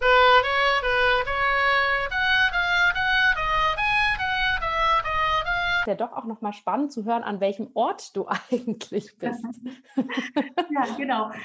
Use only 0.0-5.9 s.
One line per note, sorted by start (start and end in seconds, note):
0.01 0.43 B4
0.43 0.82 C#5
0.82 1.24 B4
1.25 2.09 C#5
2.10 2.52 F#5
2.52 2.94 F5
2.94 3.35 F#5
3.35 3.76 D#5
3.76 4.18 G#5
4.18 4.60 F#5
4.60 5.02 E5
5.04 5.44 D#5
5.44 5.86 F5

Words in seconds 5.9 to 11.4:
ja doch auch nochmal spannend zu hören, an welchem Ort du eigentlich bist. ja, genau.